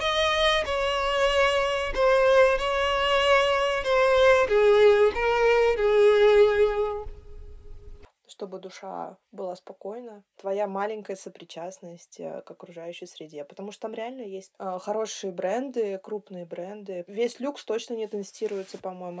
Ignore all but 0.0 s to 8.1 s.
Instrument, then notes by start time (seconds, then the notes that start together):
violin
0.00 D#5
0.65 C#5
1.94 C5
2.58 C#5
3.83 C5
4.48 G#4
5.14 A#4
5.76 G#4